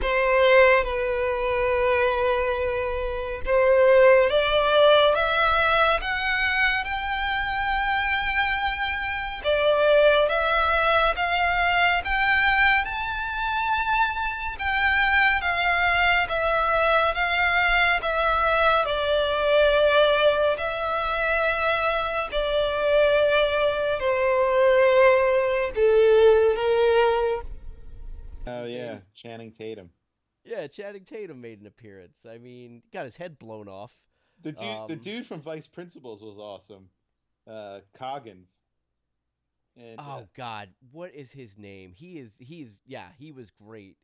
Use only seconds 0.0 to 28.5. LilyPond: \new Staff \with { instrumentName = "violin" } { \time 4/4 \tempo 4 = 70 c''4 b'2. | c''4 d''4 e''4 fis''4 | g''2. d''4 | e''4 f''4 g''4 a''4~ |
a''4 g''4 f''4 e''4 | f''4 e''4 d''2 | e''2 d''2 | c''2 a'4 ais'4 | }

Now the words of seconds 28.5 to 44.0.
Oh yeah, name? Channing Tatum. Yeah, Channing Tatum made an appearance. I mean, got his head blown off. The dude, the Um, dude from Vice Principals was awesome. Uh, Coggins. And Oh uh, God, what is his name? He is. He's. Yeah, he was great